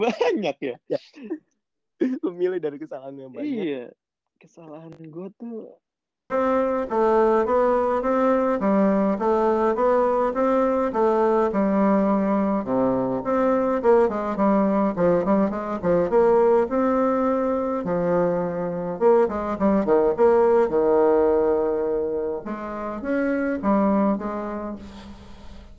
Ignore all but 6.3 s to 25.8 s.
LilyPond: \new Staff \with { instrumentName = "bassoon" } { \time 4/4 \tempo 4 = 104 c'4 a4 b4 c'4 | g4 a4 b4 c'4 | a4 g2 c4 | c'4 ais8 gis8 g4 f8 g8 |
gis8 f8 ais4 c'2 | f2 ais8 gis8 g8 dis8 | ais4 dis2. | gis4 cis'4 g4 gis4 | }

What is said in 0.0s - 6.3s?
banyak ya Lu milih dari kesalahan yang banyak. Iya, kesalahan gue tuh